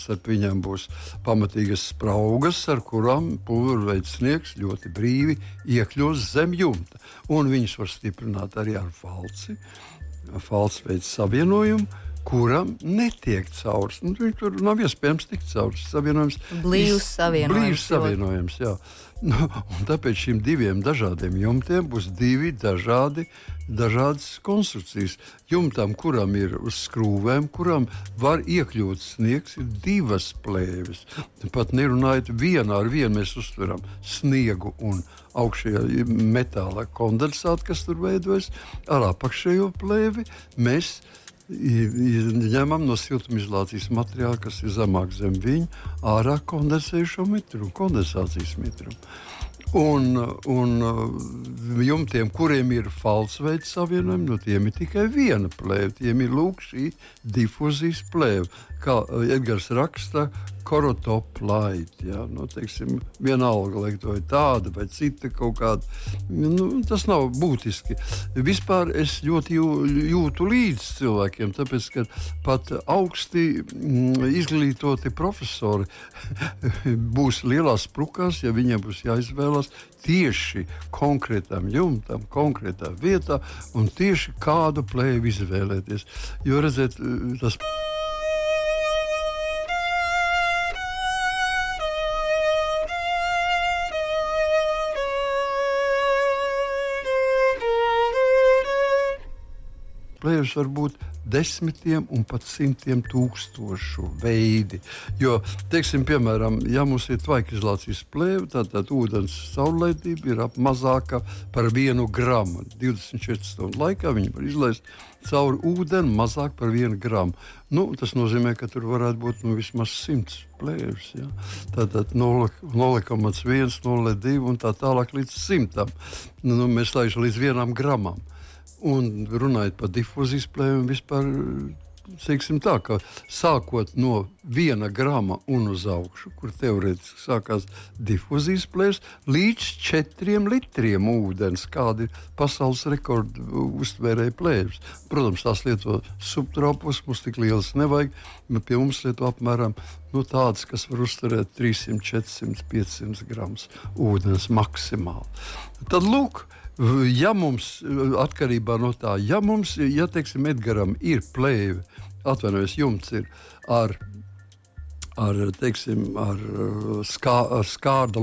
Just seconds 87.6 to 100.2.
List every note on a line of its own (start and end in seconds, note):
87.60 89.67 D#5
89.67 90.72 F5
90.74 91.79 F#5
91.79 92.84 D#5
92.88 93.91 F5
93.91 94.95 D#5
94.95 97.04 C#5
97.04 97.56 C5
97.60 98.12 A#4
98.12 98.64 C5
98.64 99.16 C#5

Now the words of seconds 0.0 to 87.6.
starp viņiem būs pamatīgas spraugas, ar kurām pulverveids sniegs ļoti brīvi iekļūst zem jumta. Un viņas var stiprināt arī ar falci, falci veids savienojumu kuram netiek caurs. Nu, tur nav iespējams tikt caurs. Savienojums, blīvs savienojums. Blīvs savienojums jā. Nu, tāpēc šiem diviem dažādiem jumtiem būs divi dažādi, dažādas konstrukcijas. Jumtam, kuram ir uz skrūvēm, kuram var iekļūt sniegs, ir divas plēves. Pat nerunājot, vienā ar vienu mēs uztveram sniegu un augšējā metāla kondensātu, kas tur veidojas, ar apakšējo plēvi. Mēs ņemam no siltumizolācijas materiāla, kas ir zemāk zem viņa, ārā kondensējušo mitrumu, kondensācijas mitrumu. Un, un jumtiem, kuriem ir falsveida savienojumi, no tiem ir tikai viena plēve. Tiem ir lūk šī difūzijas plēve. Kā Edgars raksta, korotop light. Ja? Nu, teiksim, vienalga, lai to ir tāda vai cita kaut kāda. Nu, tas nav būtiski. Vispār es ļoti jū, jūtu līdzi cilvēkiem, tāpēc, ka pat augsti mm, izglītoti profesori būs lielās sprukās, ja viņiem būs jāizvēlas tieši konkrētam jumtam, konkrētā vietā un tieši kādu plēvi izvēlēties. Jo, redziet, tas